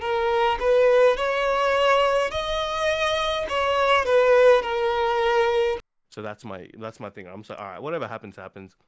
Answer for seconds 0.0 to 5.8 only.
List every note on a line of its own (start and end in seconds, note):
0.00 0.58 A#4
0.59 1.16 B4
1.16 2.30 C#5
2.30 3.46 D#5
3.48 4.05 C#5
4.05 4.62 B4
4.62 5.77 A#4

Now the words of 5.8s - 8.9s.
So that's my that's my thing. I'm like, all right, whatever happens, happens.